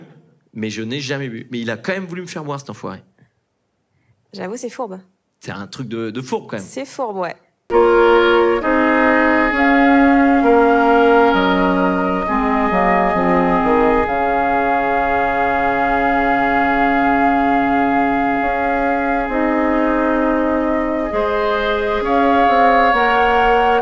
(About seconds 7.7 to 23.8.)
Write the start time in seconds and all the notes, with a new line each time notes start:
7.70 A#3 F4 A#4 C#5
8.60 C4 D#4 G#4 D#5
9.51 C#4 F5
10.42 A#3 A#4
11.33 F#3 D#5
12.26 G#3 C4 G#4
12.70 F#3 A#3
13.14 F3 C4
13.63 D#3
14.06 C#3 C#4 F5
18.40 C#4
19.28 C4 D#4 D#5
21.09 G#3 G#4 C5
22.01 C#4 C#5 F5
22.48 C4
22.92 A#3 A#4 F#5